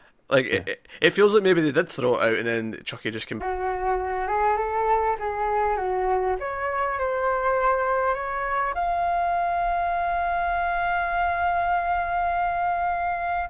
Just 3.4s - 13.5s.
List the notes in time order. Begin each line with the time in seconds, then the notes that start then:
3.40 F#4
4.27 G#4
4.57 A4
5.19 G#4
5.76 F#4
6.39 C#5
6.98 C5
8.14 C#5
8.74 F5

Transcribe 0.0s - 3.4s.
Like yeah. it, it feels like maybe they did throw it out and then Chucky just came